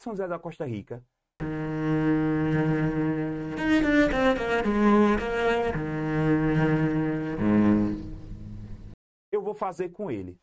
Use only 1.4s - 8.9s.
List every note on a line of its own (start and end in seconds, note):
1.40 3.57 D#3
3.57 3.83 D#4
3.83 4.10 D4
4.12 4.36 C4
4.36 4.63 A#3
4.64 5.18 G#3
5.18 5.73 A#3
5.74 7.38 D#3
7.38 7.93 G#2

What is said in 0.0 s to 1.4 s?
de São José da Costa Rica,